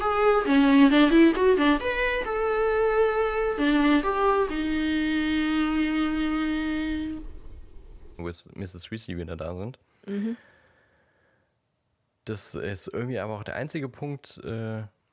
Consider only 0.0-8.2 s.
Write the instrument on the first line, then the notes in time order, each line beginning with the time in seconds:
viola
0.00 G#4
0.45 C#4
0.90 D4
1.10 E4
1.35 F#4
1.57 D4
1.79 B4
2.24 A4
3.58 D4
4.03 G4
4.49 D#4